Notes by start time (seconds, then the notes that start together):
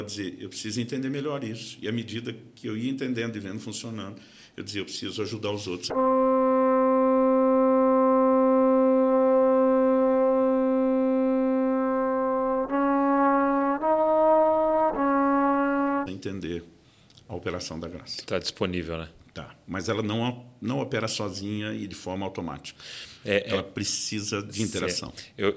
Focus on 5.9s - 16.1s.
5.90 C4
12.69 C#4
13.80 D#4
14.95 C#4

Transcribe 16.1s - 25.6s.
a entender a operação da graça. Está disponível, né? Tá, mas ela não, não opera sozinha e de forma automática. É, ela é, precisa de interação. Eu,